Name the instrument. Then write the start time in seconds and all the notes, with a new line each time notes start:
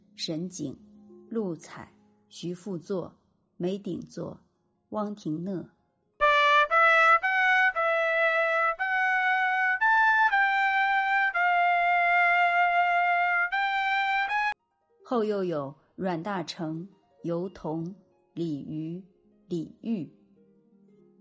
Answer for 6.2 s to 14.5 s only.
trumpet
6.20 D5
6.69 E5
7.21 F#5
7.74 E5
8.78 F#5
9.79 A5
10.30 G5
11.33 F5
13.51 G5
14.28 G#5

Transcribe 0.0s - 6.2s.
沈景、陆彩、徐复作、梅鼎作、汪廷讷，